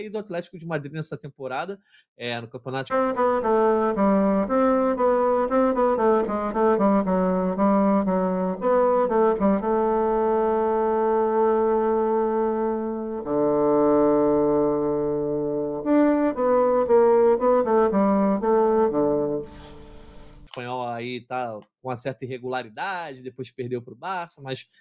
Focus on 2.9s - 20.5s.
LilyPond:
\new Staff \with { instrumentName = "bassoon" } { \time 4/4 \tempo 4 = 116 c'8 b8 a4 g4 c'4 | b4 c'8 b8 a8 gis8 a8 g8 | fis4 g4 fis4 b4 | a8 g8 a2.~ |
a1 | d1~ | d4 d'4 b4 ais4 | b8 a8 g4 a4 d4 | }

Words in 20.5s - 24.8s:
Espanhol aí tá com uma certa irregularidade, depois perdeu para o Barça, mas